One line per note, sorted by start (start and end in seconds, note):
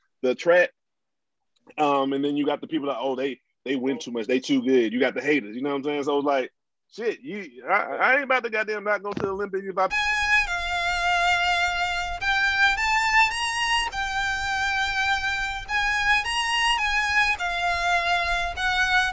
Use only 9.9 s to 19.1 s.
9.90 10.47 G#5
10.47 12.20 F5
12.20 12.77 G5
12.77 13.30 A5
13.30 13.88 A#5
13.92 15.65 G5
15.68 16.24 G#5
16.24 16.78 A#5
16.78 17.35 G#5
17.38 18.54 F5
18.56 19.12 F#5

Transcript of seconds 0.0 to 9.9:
the track. Um, and then you got the people that oh they they win too much, they too good. You got the haters. You know what I'm saying? So it's like shit, you I, I, ain't about to goddamn not go to the Olympics if I've